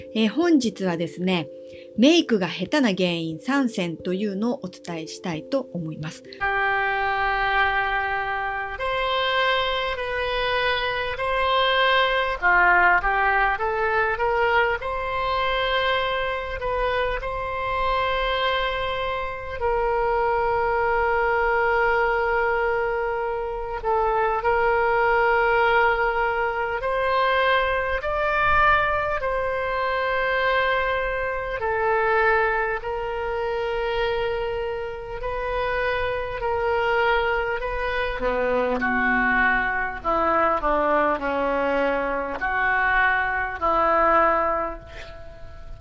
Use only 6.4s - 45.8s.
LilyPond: \new Staff \with { instrumentName = "oboe" } { \time 4/4 \tempo 4 = 50 g'2 c''4 b'4 | c''4 f'8 g'8 a'8 ais'8 c''4~ | c''8 b'8 c''2 ais'4~ | ais'2~ ais'8 a'8 ais'4~ |
ais'4 c''4 d''4 c''4~ | c''4 a'4 ais'2 | b'4 ais'4 b'8 b8 fis'4 | e'8 d'8 cis'4 fis'4 e'4 | }